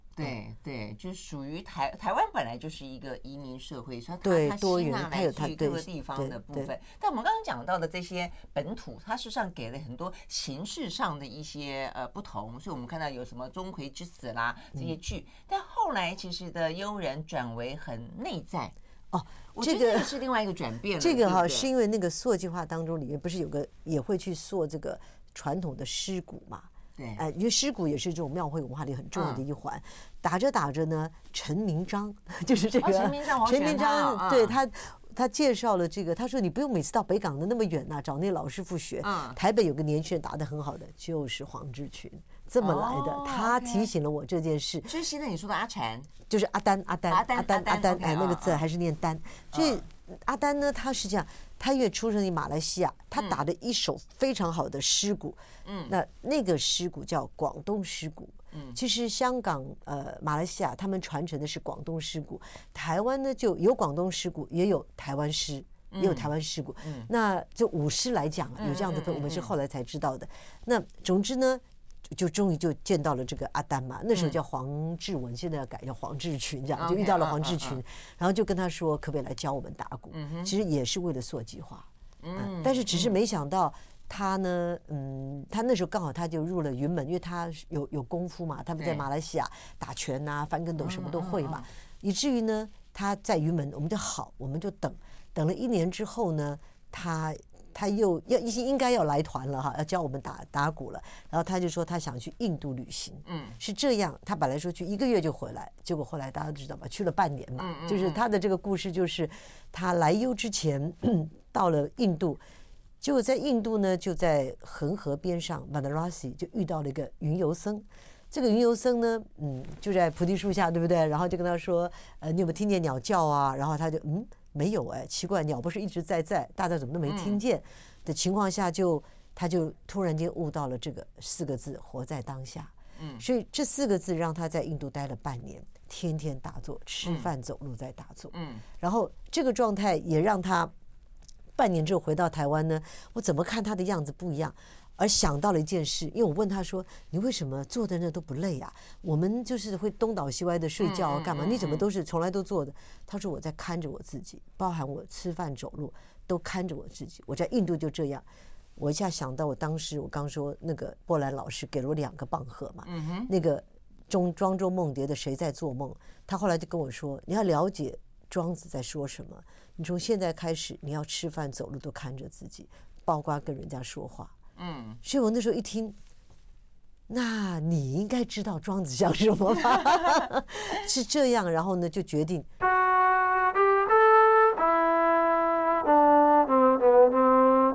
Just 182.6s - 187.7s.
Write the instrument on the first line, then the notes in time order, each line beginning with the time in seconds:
trombone
182.61 F#4
183.54 G4
183.89 A4
184.57 E4
185.85 D4
186.47 C4
186.79 B3
187.11 C4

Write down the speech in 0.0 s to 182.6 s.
对对，就属于台台湾本来就是一个移民社会，所以它它吸纳来自于各个地方的部分。但我们刚刚讲到的这些本土，它实际上给了很多形式上的一些呃不同。所以我们看到有什么钟馗之死啦这些剧，但后来其实的悠然转为很内在。哦，这个是另外一个转变。这个哈是因为那个塑计划当中里面不是有个也会去塑这个传统的尸骨嘛？对，哎，因为狮鼓也是这种庙会文化里很重要的一环。打着打着呢，陈明章就是这个陈明章，陈明章对他。他介绍了这个，他说你不用每次到北港的那么远呐，找那老师傅学。嗯，台北有个年轻人打得很好的，就是黄志群这么来的。他提醒了我这件事。就是现在你说的阿禅，就是阿丹，阿丹，阿丹，阿丹，哎，那个字还是念丹。所以阿丹呢，他是这样，他因为出生于马来西亚，他打的一手非常好的狮鼓，嗯，那那个狮鼓叫广东狮鼓，嗯，其实香港呃马来西亚他们传承的是广东狮鼓，台湾呢就有广东狮鼓，也有台湾狮，也有台湾狮鼓，嗯，那就舞狮来讲有这样的分，我们是后来才知道的。那总之呢。就终于就见到了这个阿丹嘛，那时候叫黄志文，现在要改叫黄志群，这样就遇到了黄志群，然后就跟他说可不可以来教我们打鼓，其实也是为了做计划，嗯，但是只是没想到他呢，嗯，他那时候刚好他就入了云门，因为他有有功夫嘛，他们在马来西亚打拳呐、翻跟斗什么都会嘛，以至于呢他在云门，我们就好，我们就等等了一年之后呢，他。他又要应应该要来团了哈，要教我们打打鼓了。然后他就说他想去印度旅行，嗯，是这样。他本来说去一个月就回来，结果后来大家都知道吧，去了半年嘛。就是他的这个故事，就是他来优之前到了印度，结果在印度呢，就在恒河边上 Varanasi 就遇到了一个云游僧。这个云游僧呢，嗯，就在菩提树下，对不对？然后就跟他说，呃，你有没有听见鸟叫啊？然后他就嗯。没有哎，奇怪，鸟不是一直在在，大家怎么都没听见的情况下就，就他就突然间悟到了这个四个字：活在当下。嗯，所以这四个字让他在印度待了半年，天天打坐，吃饭走路在打坐。嗯，然后这个状态也让他半年之后回到台湾呢，我怎么看他的样子不一样。而想到了一件事，因为我问他说：“你为什么坐在那都不累啊？我们就是会东倒西歪的睡觉啊，干嘛？你怎么都是从来都坐的？”他说：“我在看着我自己，包含我吃饭走路都看着我自己。我在印度就这样。我一下想到，我当时我刚说那个波兰老师给了我两个棒喝嘛，那个中庄周梦蝶的《谁在做梦》，他后来就跟我说：你要了解庄子在说什么，你从现在开始你要吃饭走路都看着自己，包括跟人家说话。”嗯，所以我那时候一听，那你应该知道庄子像什么吧？是这样，然后呢，就决定